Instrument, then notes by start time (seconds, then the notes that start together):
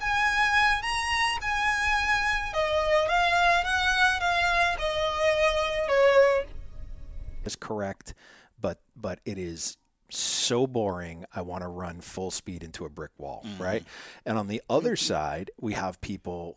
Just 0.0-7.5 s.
violin
0.00 G#5
0.82 A#5
1.41 G#5
2.53 D#5
3.08 F5
3.64 F#5
4.20 F5
4.78 D#5
5.88 C#5